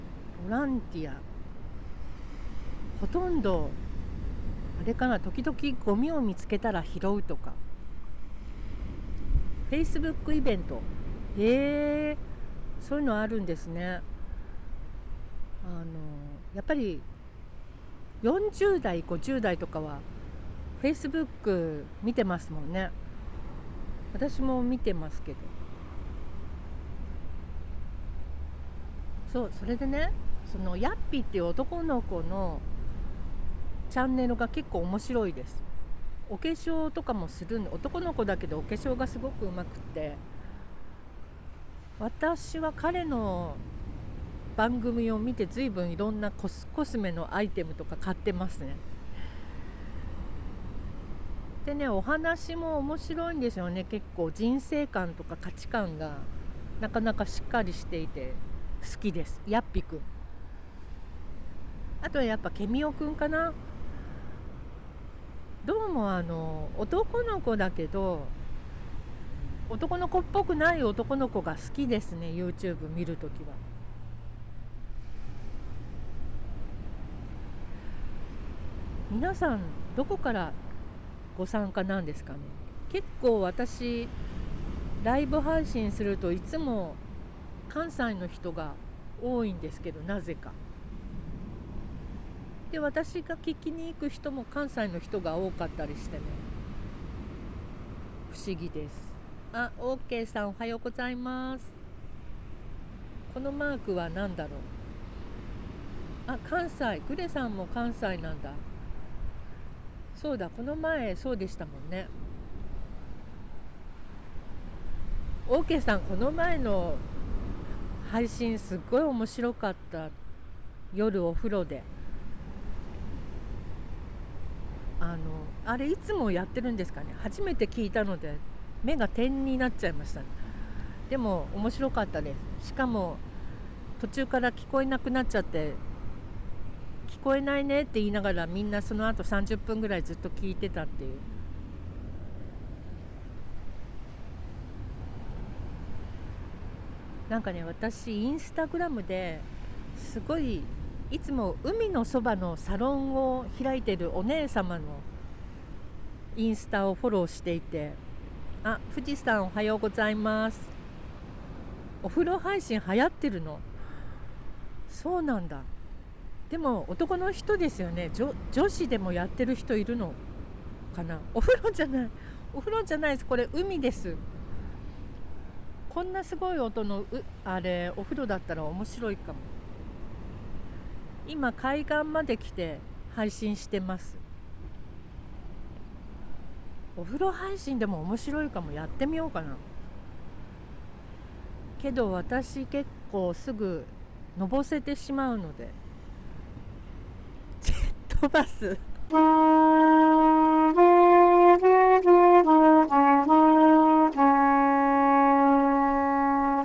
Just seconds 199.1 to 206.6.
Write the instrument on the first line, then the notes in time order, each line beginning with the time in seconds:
saxophone
199.10 D#4
200.72 F4
201.58 F#4
202.01 F4
202.43 D#4
202.86 C#4
203.25 D#4
204.12 C#4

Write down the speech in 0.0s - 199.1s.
ボランティア。ほとんどあれかな時々ゴミを見つけたら拾うとか。Facebook イベント。へえそういうのあるんですね。あのやっぱり 40代50代とかは Facebook 見てますもんね。私も見てますけど。そうそれでねそのヤッピーっていう男の子のチャンネルが結構面白いです。お化粧とかもするんで男の子だけどお化粧がすごくうまくって。私は彼の番組を見て随分いろんなコスコスメのアイテムとか買ってますね。でねお話も面白いんですよね。結構人生観とか価値観がなかなかしっかりしていて好きです。やっぴくん。あとはやっぱケミオくんかな。どうもあの男の子だけど男の子っぽくない男の子が好きですね。YouTube 見るときは。皆さんどこからご参加なんですかね。結構私ライブ配信するといつも関西の人が多いんですけどなぜか。で私が聞きに行く人も関西の人が多かったりしてね。不思議です。あ、OK さんおはようございます。このマークは何だろう。あ、関西。グレさんも関西なんだ。そうだこの前そうでしたもんね。OK さんこの前の 配信すっごい面白かった夜お風呂で。あのあれいつもやってるんですかね。初めて聞いたので目が点になっちゃいましたね。でも面白かったです。しかも途中から聞こえなくなっちゃって こえないねって言いながらみんなその後30分ぐらいずっと聞いてたっていう。なんかね私インスタグラムですごいいつも海のそばのサロンを開いてるお姉様のインスタをフォローしていてあ富士山おはようございます。お風呂配信流行ってるの？そうなんだ。でも男の人ですよね。女子でもやってる人いるの？かな？お風呂じゃない。お風呂じゃないです。これ海です。こんなすごい音のあれお風呂だったら面白いかも。今海岸まで来て配信してます。お風呂配信でも面白いかも。やってみようかな。けど私結構すぐのぼせてしまうので。飛ばす。